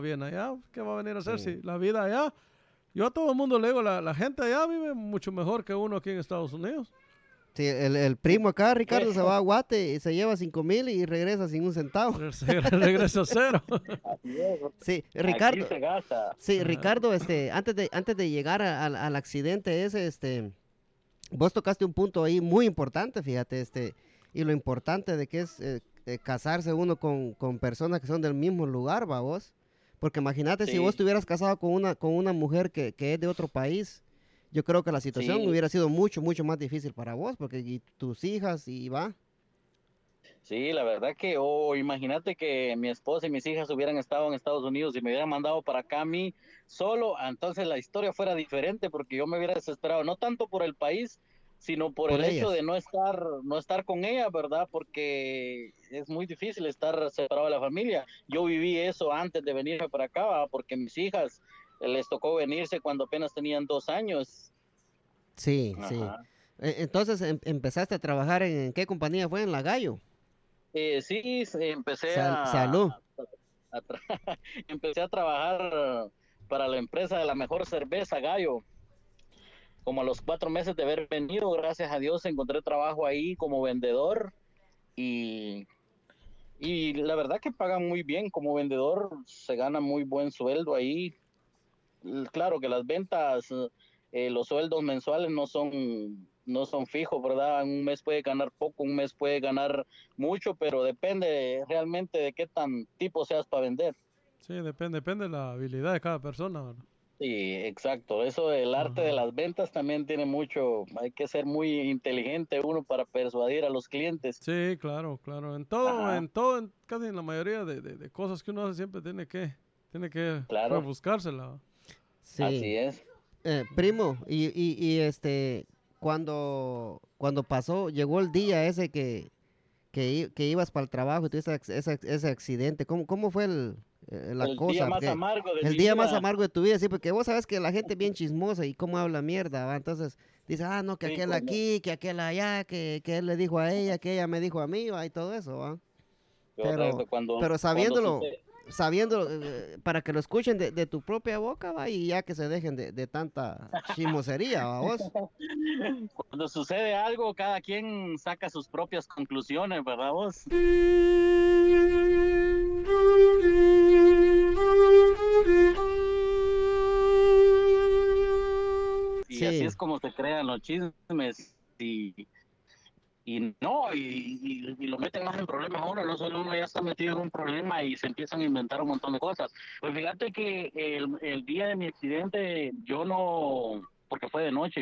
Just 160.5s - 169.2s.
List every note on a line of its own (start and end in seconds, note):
160.51 162.84 F4
162.86 163.40 G4
163.40 164.55 F4
164.55 165.14 G4
165.16 165.45 G#4
165.45 165.74 F4
165.76 169.23 G4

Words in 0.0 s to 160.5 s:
bien allá, ¿qué va a venir a hacer si la vida allá? Yo a todo el mundo le digo, la, la gente allá vive mucho mejor que uno aquí en Estados Unidos. Sí, el, primo acá, Ricardo, se va a Guate y se lleva cinco mil y regresa sin un centavo. regresa cero. sí, Ricardo. Sí, Ricardo, este, antes de, antes de llegar al accidente ese, este, vos tocaste un punto ahí muy importante, fíjate, este, y lo importante de que es eh, eh, casarse uno con, personas que son del mismo lugar, va vos. Porque imagínate si vos estuvieras casado con una, con una mujer que, que es de otro país yo creo que la situación hubiera sido mucho, mucho más difícil para vos, porque tus hijas y va. Sí, la verdad que, oh, imagínate que mi esposa y mis hijas hubieran estado en Estados Unidos y me hubieran mandado para acá a mí solo, entonces la historia fuera diferente porque yo me hubiera desesperado, no tanto por el país, sino por, el hecho de no estar, no estar con ella, ¿verdad? Porque es muy difícil estar separado de la familia. Yo viví eso antes de venirme para acá, porque mis hijas les tocó venirse cuando apenas tenían dos años. Sí, sí. E, entonces, em, ¿empezaste a trabajar en, qué compañía fue? ¿En La Gallo? Eh, sí, empecé a... Salud. empecé a trabajar para la empresa de la mejor cerveza, Gallo. Como a los cuatro meses de haber venido, gracias a Dios, encontré trabajo ahí como vendedor y y la verdad que pagan muy bien como vendedor, se gana muy buen sueldo ahí. Claro que las ventas, eh, los sueldos mensuales no son no son fijos, ¿verdad? Un mes puede ganar poco, un mes puede ganar mucho, pero depende realmente de qué tan tipo seas para vender. Sí, depende, depende de la habilidad de cada persona. ¿verdad? Sí, exacto. Eso del arte de las ventas también tiene mucho, hay que ser muy inteligente uno para persuadir a los clientes. Sí, claro, claro. En todo, en todo, en casi en la mayoría de, cosas que uno hace siempre tiene que, tiene que claro. buscársela. Sí. Así es. Eh, primo, y, y, y este, cuando, cuando pasó, llegó el día ese que, que, ibas para el trabajo y tuviste ese, ese, accidente, ¿cómo, cómo fue el, eh, la cosa? Día más amargo de el día más amargo de tu vida, sí, porque vos sabes que la gente es bien chismosa y cómo habla mierda, ¿va? Entonces dice, ah, no, que aquel aquí, que aquel allá, que, que él le dijo a ella, que ella me dijo a mí, ¿va? y todo eso, ¿va? Pero, pero sabiéndolo, sabiendo, eh, para que lo escuchen de, tu propia boca, va, y ya que se dejen de, tanta chimosería, ¿va, vos? Cuando sucede algo, cada quien saca sus propias conclusiones, ¿verdad vos?